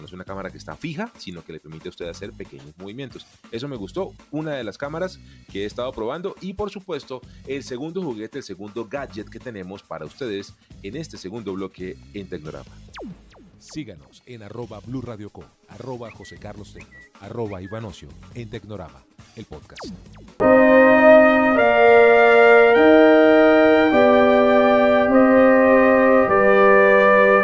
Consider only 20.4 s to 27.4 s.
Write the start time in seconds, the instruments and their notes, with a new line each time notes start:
20.40 tuba C4, trombone D#4, horn C5, trumpet D#5
20.97 horn D#5
21.55 tuba A#3, trombone A#4, horn D5, trumpet F5
22.74 tuba D#4, horn D#5, trumpet G5
23.91 tuba B3, trombone G4, horn D5
25.07 tuba C4, horn C5, trumpet D#5
26.27 tuba G3, horn B4, trumpet D5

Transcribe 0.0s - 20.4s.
No es una cámara que está fija, sino que le permite a usted hacer pequeños movimientos. Eso me gustó, una de las cámaras que he estado probando y por supuesto el segundo juguete, el segundo gadget que tenemos para ustedes en este segundo bloque en Tecnorama. Síganos en arroba Blue Co, arroba José Carlos Tecno, arroba Ivanocio en Tecnorama, el podcast.